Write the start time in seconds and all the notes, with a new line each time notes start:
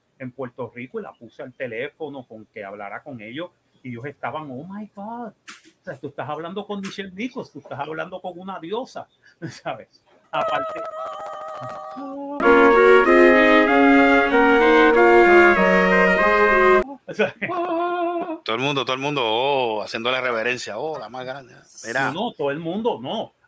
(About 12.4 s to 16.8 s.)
12.40 A#3 C#4 F4 C#5
12.72 F#4 A#4
13.04 C4 F4 G#4 D#5
13.34 D#4
13.66 C#4 F5
14.30 A#3 A#4 F#5
14.60 D#4 C5
14.93 F4 C#5 F5
15.25 G#3
15.55 F#3 A#4 D#5
15.91 C5
16.06 A#4
16.17 G#3 G#4 C5
16.51 F#4